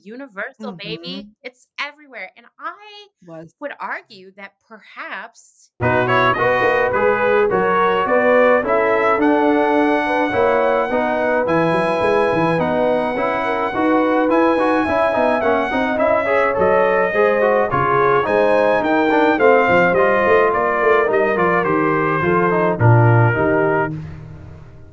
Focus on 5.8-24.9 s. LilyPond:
<<
  \new Staff \with { instrumentName = "trumpet" } { \time 4/4 \tempo 4 = 106 b'8 cis''8 dis''4 b'4 cis''4 | d''4 e''4 fis''2~ | fis''2 gis''2 | fis''2. gis''4~ |
gis''4 fis''4 e''4 dis''4~ | dis''4 cis''4 gis''4 g''4 | f''4 dis''4 d''4 dis''8 d''8 | c''2 ais'2 | }
  \new Staff \with { instrumentName = "horn" } { \time 4/4 fis'4 b'2 ais'4 | b'4 a'2~ a'8 b'8 | cis''4 b'2.~ | b'4. ais'8 b'2 |
e''4. dis''4 cis''4. | c''4 gis'4 c''4 ais'4 | c''2 ais'2~ | ais'4 a'4 f'4 g'4 | }
  \new Staff \with { instrumentName = "trombone" } { \time 4/4 dis'8 e'8 fis'4 gis'4 fis'4~ | fis'4 e'4 d'2 | e'4 dis'4 e'2 | dis'4 e'4 fis'4 e'8 fis'8 |
e'8 dis'8 cis'8 dis'8 e'8 gis'8 a'4 | gis'8 fis'8 f'4 dis'4. d'8 | c'4 f'2 dis'8 f'8 | g'4 f'8 dis'8 d'4 dis'4 | }
  \new Staff \with { instrumentName = "tuba" } { \time 4/4 b,4 b8 ais8 gis4 fis4 | b4 cis'4 d'2 | ais4 b4 e8 fis8 gis8 e8 | b4 cis'4 dis'4 e'8 dis'8 |
cis'8 b8 ais8 c'8 cis'4 fis4 | gis4 cis4 gis4 dis'4 | a8 f8 g8 a8 ais8 a8 g8 f8 | dis4 f4 ais,4 dis4 | }
>>